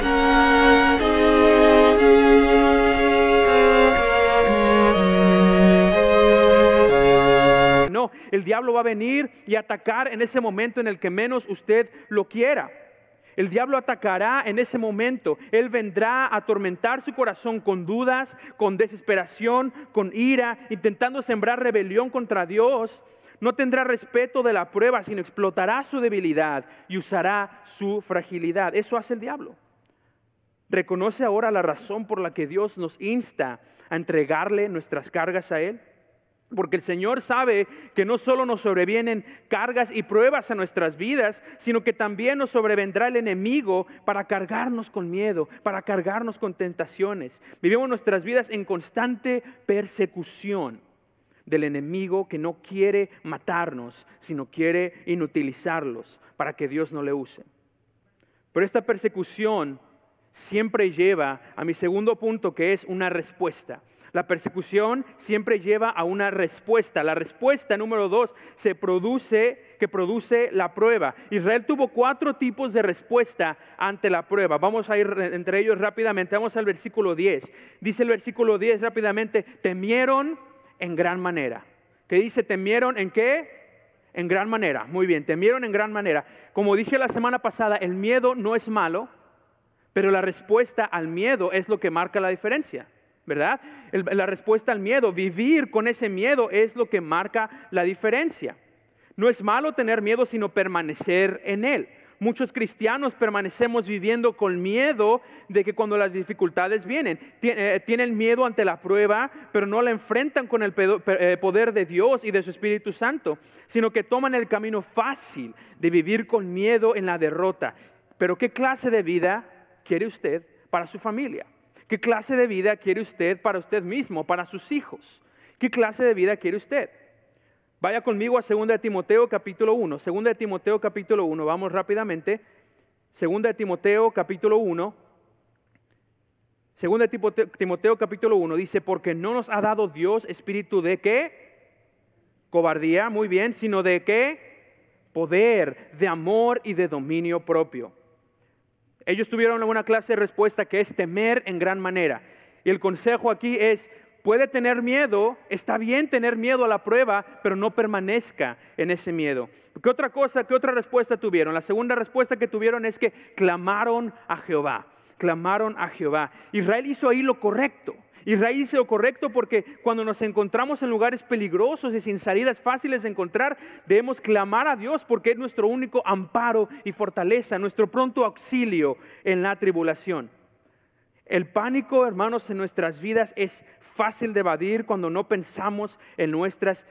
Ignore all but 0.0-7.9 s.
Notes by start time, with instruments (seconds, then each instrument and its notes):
0.00 cello A#3, viola C#4, violin A#4 F#5
0.99 cello C4, viola D#4, violin G#4 D#5
1.96 cello C#4, viola C#4, violin F5
2.94 viola G#4, violin C#5
3.45 cello C4
3.96 cello A#3, viola A#4
4.47 cello G#3
4.91 cello F#3, violin D#5
5.90 cello G#3, viola G#4, violin C5
6.88 cello C#3, violin C#5 F5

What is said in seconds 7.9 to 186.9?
No, el diablo va a venir y atacar en ese momento en el que menos usted lo quiera. El diablo atacará en ese momento. Él vendrá a atormentar su corazón con dudas, con desesperación, con ira, intentando sembrar rebelión contra Dios. No tendrá respeto de la prueba, sino explotará su debilidad y usará su fragilidad. Eso hace el diablo. ¿Reconoce ahora la razón por la que Dios nos insta a entregarle nuestras cargas a Él? Porque el Señor sabe que no solo nos sobrevienen cargas y pruebas a nuestras vidas, sino que también nos sobrevendrá el enemigo para cargarnos con miedo, para cargarnos con tentaciones. Vivimos nuestras vidas en constante persecución del enemigo que no quiere matarnos, sino quiere inutilizarlos para que Dios no le use. Pero esta persecución siempre lleva a mi segundo punto, que es una respuesta. La persecución siempre lleva a una respuesta. La respuesta número dos se produce, que produce la prueba. Israel tuvo cuatro tipos de respuesta ante la prueba. Vamos a ir entre ellos rápidamente. Vamos al versículo 10. Dice el versículo 10 rápidamente, temieron en gran manera. ¿Qué dice? ¿Temieron en qué? En gran manera. Muy bien, temieron en gran manera. Como dije la semana pasada, el miedo no es malo, pero la respuesta al miedo es lo que marca la diferencia. ¿Verdad? la respuesta al miedo, vivir con ese miedo es lo que marca la diferencia. No es malo tener miedo, sino permanecer en él. Muchos cristianos permanecemos viviendo con miedo de que cuando las dificultades vienen, eh, tienen miedo ante la prueba, pero no la enfrentan con el eh, poder de Dios y de su Espíritu Santo, sino que toman el camino fácil de vivir con miedo en la derrota. Pero ¿qué clase de vida quiere usted para su familia? ¿Qué clase de vida quiere usted para usted mismo, para sus hijos? ¿Qué clase de vida quiere usted? Vaya conmigo a 2 de Timoteo capítulo 1. 2 de Timoteo capítulo 1. Vamos rápidamente. 2 de Timoteo capítulo 1. 2 de Timoteo, capítulo 1 dice, porque no nos ha dado Dios espíritu de qué? Cobardía, muy bien, sino de qué? Poder, de amor y de dominio propio. Ellos tuvieron una clase de respuesta que es temer en gran manera. Y el consejo aquí es, Puede tener miedo, está bien tener miedo a la prueba, pero no permanezca en ese miedo. ¿Qué otra cosa, qué otra respuesta tuvieron? La segunda respuesta que tuvieron es que clamaron a Jehová, clamaron a Jehová. Israel hizo ahí lo correcto. Israel hizo lo correcto porque cuando nos encontramos en lugares peligrosos y sin salidas fáciles de encontrar, debemos clamar a Dios porque es nuestro único amparo y fortaleza, nuestro pronto auxilio en la tribulación. El pánico, hermanos, en nuestras vidas es fácil de evadir cuando no pensamos en nuestras